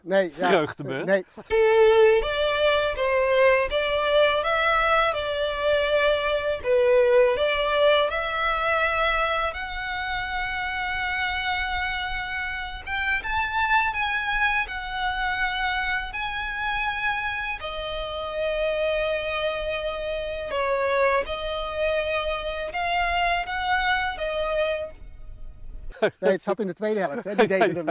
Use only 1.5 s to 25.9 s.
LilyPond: \new Staff \with { instrumentName = "violin" } { \time 4/4 \tempo 4 = 82 a'4 d''4 c''4 d''4 | e''4 d''2 b'4 | d''4 e''2 fis''4~ | fis''2.~ fis''8 g''8 |
a''4 gis''4 fis''2 | gis''2 dis''2~ | dis''2 cis''4 dis''4~ | dis''4 f''4 fis''4 dis''4 | }